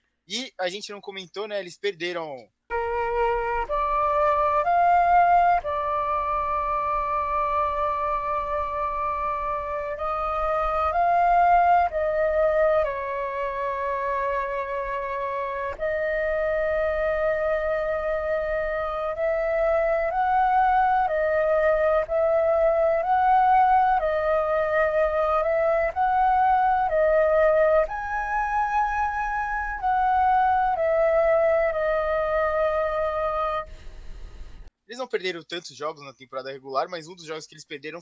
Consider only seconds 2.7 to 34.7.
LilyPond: \new Staff \with { instrumentName = "flute" } { \time 4/4 \tempo 4 = 62 ais'4 d''4 f''4 d''4~ | d''2.~ d''8 dis''8~ | dis''8 f''4 dis''4 cis''4.~ | cis''4. dis''2~ dis''8~ |
dis''4 e''4 fis''4 dis''4 | e''4 fis''4 dis''4. e''8 | fis''4 dis''4 gis''2 | fis''4 e''4 dis''2 | }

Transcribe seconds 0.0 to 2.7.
E a gente não comentou, né? Eles perderam